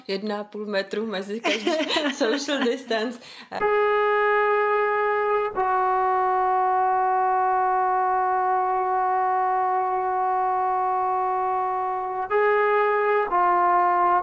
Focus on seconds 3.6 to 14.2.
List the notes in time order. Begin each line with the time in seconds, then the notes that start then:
3.60 G#4
5.55 F#4
12.30 G#4
13.30 F4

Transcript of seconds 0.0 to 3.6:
1,5 metru mezi každý social distance.